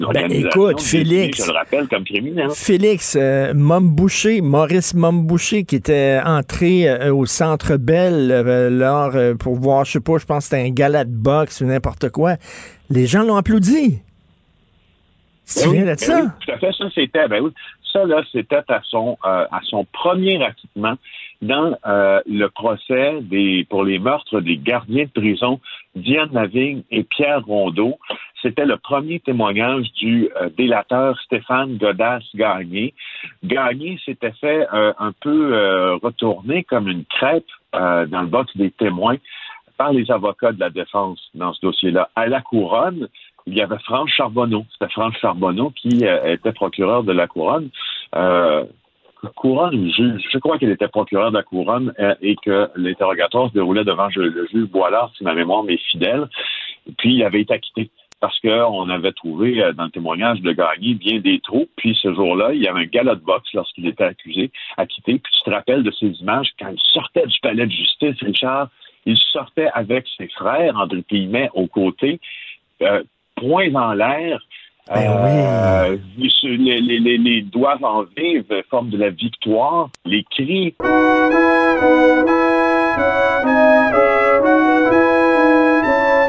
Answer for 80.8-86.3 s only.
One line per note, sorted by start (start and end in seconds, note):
80.80 81.31 D#4
80.80 81.29 F#4
80.80 82.94 B4
80.80 81.30 F#5
81.30 81.79 E4
81.30 81.77 E4
81.30 81.76 G#5
81.76 82.24 B3
81.76 82.23 D#4
81.76 82.23 F#5
82.23 82.94 E4
82.23 83.42 E4
82.23 82.97 G#5
82.96 83.42 C#4
82.96 83.43 C#5
82.96 83.45 F#5
83.42 83.90 C4
83.42 83.89 D#4
83.42 83.91 D#5
83.42 83.92 G#5
83.91 84.39 C#4
83.91 84.40 G#4
83.91 84.62 C#5
83.91 84.39 E5
84.39 84.86 D#4
84.39 84.84 F#4
84.39 84.91 F#5
84.64 85.83 B4
84.84 86.27 E4
84.84 85.34 E4
84.91 85.83 G#5
85.34 85.82 D#4
85.83 86.28 C#4
85.83 86.28 C#5
85.83 86.28 A5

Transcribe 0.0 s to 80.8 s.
organisation écoute, Félix. je le rappelle, comme criminel. Félix, euh, Mom Boucher, Maurice Mom Boucher, qui était entré euh, au Centre Bell euh, lors, euh, pour voir, je sais pas, je pense que c'était un gala de boxe ou n'importe quoi. Les gens l'ont applaudi. Tu Ben oui, de ben ça? oui, tout à fait, ça c'était, ben oui, ça là, c'était à son à son premier acquittement dans le procès des pour les meurtres des gardiens de prison Diane Lavigne et Pierre Rondeau. C'était le premier témoignage du euh, délateur Stéphane Godas-Gagné. Gagné s'était fait euh, un peu euh, retourner comme une crêpe euh, dans le box des témoins par les avocats de la défense dans ce dossier-là. À la couronne, il y avait France Charbonneau. C'était France Charbonneau qui euh, était procureur de la couronne. Euh, couronne ou juge, je crois qu'elle était procureure de la couronne euh, et que l'interrogatoire se déroulait devant le juge Boilard, si ma mémoire m'est fidèle. Puis il avait été acquitté parce qu'on avait trouvé euh, dans le témoignage de Gagné bien des trous. Puis ce jour-là, il y avait un galop de boxe lorsqu'il était accusé, acquitté. Puis tu te rappelles de ces images quand il sortait du palais de justice, Richard, il sortait avec ses frères, entre guillemets, aux côtés, euh, poings en l'air. Ben Euh, les, les, les, les doigts en vive, forme de la victoire, les cris,